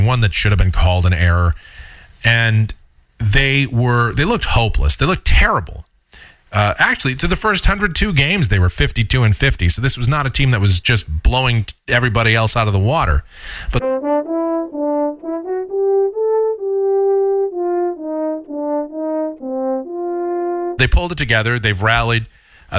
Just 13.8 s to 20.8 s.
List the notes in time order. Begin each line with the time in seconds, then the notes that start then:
13.80 C4
14.01 D4
14.25 E4
14.72 D4
15.22 E4
15.44 F#4
15.69 G4
16.13 A4
16.58 G4
17.51 F4
17.96 D#4
18.48 D4
18.89 D#4
19.40 C4
19.84 F4